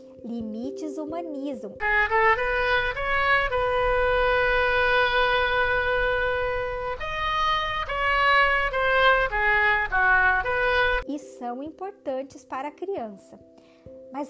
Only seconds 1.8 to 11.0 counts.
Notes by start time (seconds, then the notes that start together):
1.80 G#4
2.09 A4
2.36 B4
2.95 C#5
3.50 B4
6.99 D#5
7.87 C#5
8.71 C5
9.30 G#4
9.90 F#4
10.44 B4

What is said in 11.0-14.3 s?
e são importantes para a criança. Mas